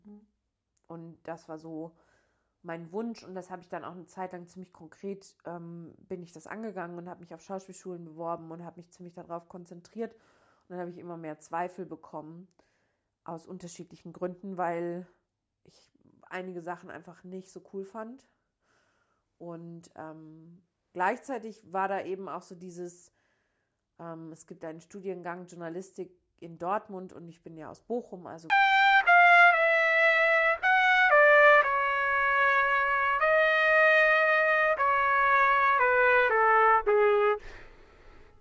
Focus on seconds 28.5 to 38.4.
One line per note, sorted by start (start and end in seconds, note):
28.50 29.02 G5
29.06 29.52 F5
29.52 30.56 E5
30.62 31.10 F#5
31.10 31.62 D5
31.63 33.20 C#5
33.20 34.76 D#5
34.77 35.79 C#5
35.79 36.30 B4
36.30 36.82 A4
36.86 37.39 G#4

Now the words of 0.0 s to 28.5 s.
Mhm. Und das war so mein Wunsch und das habe ich dann auch eine Zeit lang ziemlich konkret, ähm, bin ich das angegangen und habe mich auf Schauspielschulen beworben und habe mich ziemlich darauf konzentriert dann habe ich immer mehr Zweifel bekommen, aus unterschiedlichen Gründen, weil ich einige Sachen einfach nicht so cool fand. Und ähm, gleichzeitig war da eben auch so dieses, ähm, es gibt einen Studiengang Journalistik in Dortmund und ich bin ja aus Bochum, also